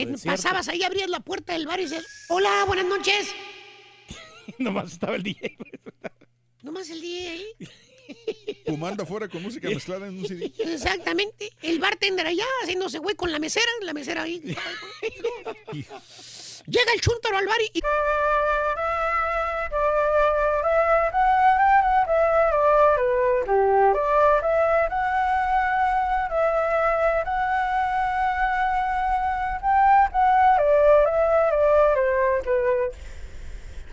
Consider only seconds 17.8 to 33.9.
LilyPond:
\new Staff \with { instrumentName = "flute" } { \time 4/4 \tempo 4 = 127 d''2 e''2 | d''2 e''4 fis''4 | g''8 fis''8 e''4 d''4 b'4 | g'4 d''4 e''4 fis''4~ |
fis''2 e''2 | fis''1~ | fis''4 g''4 fis''4 d''4 | e''4 d''4 c''4 b'4 | }